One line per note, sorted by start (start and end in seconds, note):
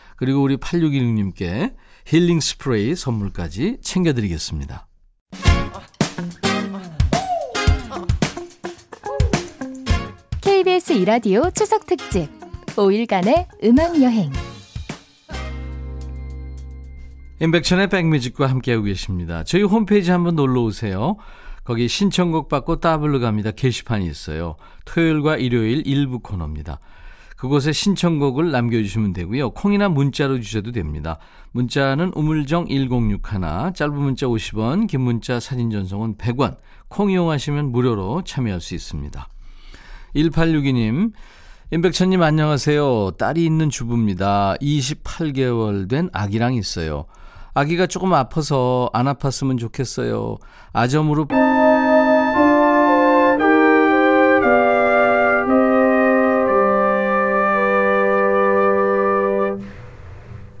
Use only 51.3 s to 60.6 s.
51.30 52.33 C4
51.30 52.33 D#4
51.30 52.36 D#5
51.30 53.38 A5
52.33 53.38 D4
52.33 53.36 F4
52.33 52.87 D5
52.87 53.37 C5
53.37 54.41 D#4
53.37 59.59 G4
53.37 53.89 A#4
53.37 54.41 G5
53.90 54.41 C5
54.41 55.46 B3
54.41 55.45 D5
54.41 55.44 F5
55.46 56.49 C4
55.46 57.53 C5
55.46 56.47 D#5
56.47 59.59 G3
56.47 59.57 D5
57.53 59.60 B4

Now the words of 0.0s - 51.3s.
그리고 우리 8616님께 힐링 스프레이 선물까지 챙겨드리겠습니다. KBS 이라디오 추석 특집 5일간의 음악 여행. 인백천의 백뮤직과 함께하고 계십니다. 저희 홈페이지 한번 놀러 오세요. 거기 신청곡 받고 따블로 갑니다. 게시판이 있어요. 토요일과 일요일 일부 코너입니다. 그곳에 신청곡을 남겨주시면 되고요. 콩이나 문자로 주셔도 됩니다. 문자는 우물정 1061, 짧은 문자 50원, 긴 문자 사진 전송은 100원, 콩 이용하시면 무료로 참여할 수 있습니다. 1862님, 임백천님 안녕하세요. 딸이 있는 주부입니다. 28개월 된 아기랑 있어요. 아기가 조금 아파서 안 아팠으면 좋겠어요. 아점으로